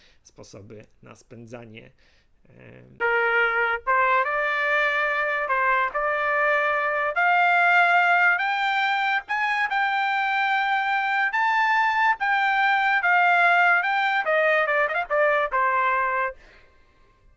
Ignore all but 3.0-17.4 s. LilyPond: \new Staff \with { instrumentName = "trumpet" } { \time 4/4 \tempo 4 = 144 ais'2 c''4 d''4~ | d''2 c''4 d''4~ | d''2 f''2~ | f''4 g''2 gis''4 |
g''1 | a''2 g''2 | f''2 g''4 dis''4 | d''8 dis''16 f''16 d''4 c''2 | }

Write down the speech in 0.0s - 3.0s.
sposoby na spędzanie, e,